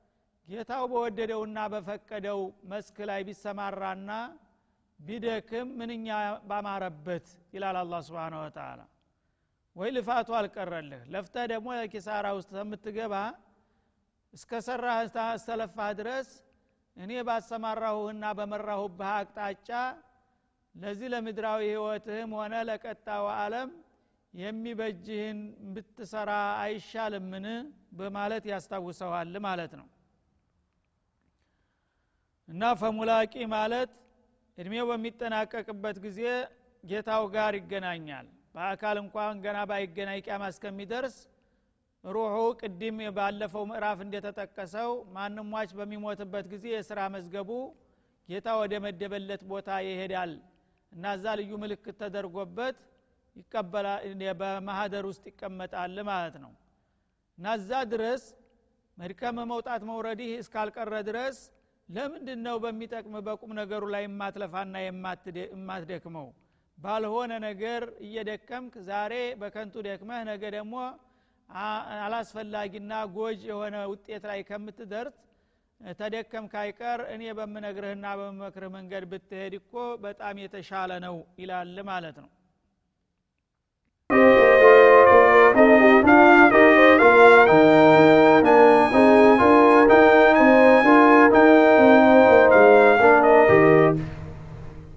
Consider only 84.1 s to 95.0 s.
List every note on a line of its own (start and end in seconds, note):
84.10 84.34 C4
84.10 84.59 G4
84.10 85.30 C5
84.10 85.05 D#5
84.37 84.59 A#3
84.59 85.07 A3
84.59 85.54 F4
85.05 85.53 A#3
85.05 85.53 D5
85.30 85.54 A#4
85.53 86.01 C4
85.53 86.02 D#4
85.53 85.79 A4
85.53 86.03 D#5
85.79 86.03 G4
86.02 86.50 D4
86.02 86.51 D4
86.02 86.51 F4
86.02 86.50 F5
86.50 87.00 D#4
86.50 86.99 G4
86.50 86.75 A#4
86.50 86.98 D#5
86.75 86.98 C5
86.98 87.49 A#3
86.98 87.46 F4
86.98 88.90 A#4
86.98 87.46 F5
87.46 87.94 D#3
87.46 88.42 D#4
87.46 88.42 G5
87.94 88.41 D#4
88.41 88.89 A#3
88.41 88.91 D4
88.41 89.88 G#5
88.92 89.40 C4
88.92 89.38 D#4
88.92 89.38 G#4
89.38 89.88 D4
89.38 89.86 F4
89.38 90.34 A#4
89.88 90.84 D#4
89.88 90.39 D#4
89.88 90.34 G5
90.34 90.82 C4
90.34 90.84 C5
90.34 91.30 G#5
90.82 91.30 D4
90.82 91.30 F4
90.82 92.03 A#4
91.30 92.98 D#4
91.30 91.77 D#4
91.30 92.50 G5
91.77 92.25 C4
92.03 92.99 C5
92.29 92.53 A#3
92.50 92.99 G#3
92.50 93.22 F5
92.99 93.47 A#3
92.99 93.48 D4
92.99 93.95 A#4
93.22 93.94 D#5
93.48 93.96 D#3
93.48 93.96 G4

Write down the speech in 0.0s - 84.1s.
ጌታው በወደደውና በፈቀደው መስክ ላይ ቢሰማራና ቢደክም ምንኛ ባማረበት ይላል አላ ስብን ወተላ ወይ ልፋቱ አልቀረልህ ለፍተህ ደግሞ ኪሳራ ውስጥ የምትገባ እስከ ሰራህ እስተለፋህ ድረስ እኔ ባሰማራሁህና በመራሁብህ አቅጣጫ ለዚህ ለምድራዊ ህይወትህም ሆነ ለቀጣው አለም የሚበጅህን ብትሰራ አይሻልምን? በማለት ያስታውሰዋል ማለት ነው እና ፈሙላቂ ማለት እድሜው በሚጠናቀቅበት ጊዜ ጌታው ጋር ይገናኛል። በአካል እንኳን ገና ባይገናኝ ቂያማ እስከሚደርስ ሩሑ ቅድም ባለፈው ምዕራፍ እንደተጠቀሰው ማንም ሟች በሚሞትበት ጊዜ የስራ መዝገቡ ጌታ ወደ መደበለት ቦታ ይሄዳል እና እዛ ልዩ ምልክት ተደርጎበት በማህደር ውስጥ ይቀመጣል ማለት ነው። እና እዛ ድረስ መድከም መውጣት መውረዲህ እስካልቀረ ድረስ ለምንድን ነው በሚጠቅም በቁም ነገሩ ላይ የማትለፋና የማትደክመው? ባልሆነ ነገር እየደከምክ ዛሬ በከንቱ ደክመህ ነገ ደግሞ አላስፈላጊና ጎጅ የሆነ ውጤት ላይ ከምትደርስ ተደከም ካይቀር እኔ በምነግርህና በመክርህ መንገድ ብትሄድ እኮ በጣም የተሻለ ነው ይላል ማለት ነው